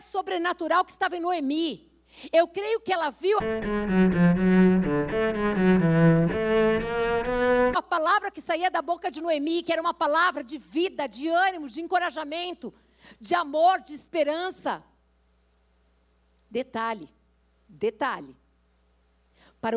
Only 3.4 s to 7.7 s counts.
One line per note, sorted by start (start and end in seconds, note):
3.40 3.62 A3
3.64 3.88 G#3
3.88 4.12 F#3
4.13 4.35 F3
4.35 4.84 F#3
4.84 5.08 D3
5.10 5.34 A3
5.34 5.56 G#3
5.56 5.80 F#3
5.80 6.28 E3
6.32 6.80 A3
6.80 7.25 A#3
7.25 7.73 B3